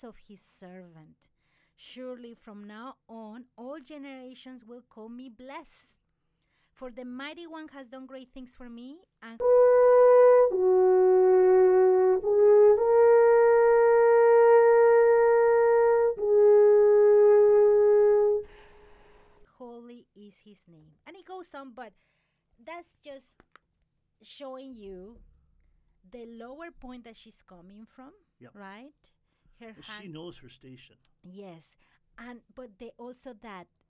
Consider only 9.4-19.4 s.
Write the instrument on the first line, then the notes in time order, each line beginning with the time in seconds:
horn
9.40 B4
10.51 F#4
12.23 G#4
12.77 A#4
16.17 G#4